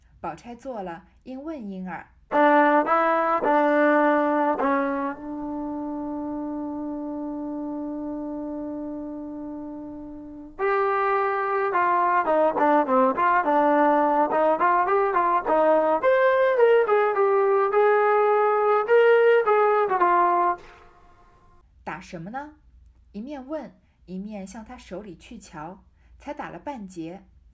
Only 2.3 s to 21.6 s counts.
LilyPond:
\new Staff \with { instrumentName = "trombone" } { \time 4/4 \tempo 4 = 105 d'4 e'4 d'2 | cis'4 d'2.~ | d'1~ | d'2~ d'8 g'4.~ |
g'8 f'4 dis'8 d'8 c'8 f'8 d'8~ | d'4 dis'8 f'8 g'8 f'8 dis'4 | c''4 ais'8 gis'8 g'4 gis'4~ | gis'4 ais'4 gis'8. fis'16 f'4 | }